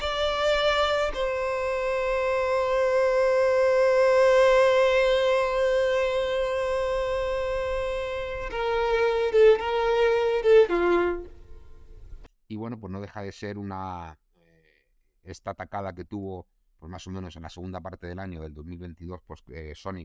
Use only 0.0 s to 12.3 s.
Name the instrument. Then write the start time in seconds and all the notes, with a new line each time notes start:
violin
0.00 D5
1.14 C5
8.50 A#4
9.31 A4
9.59 A#4
10.42 A4
10.69 F4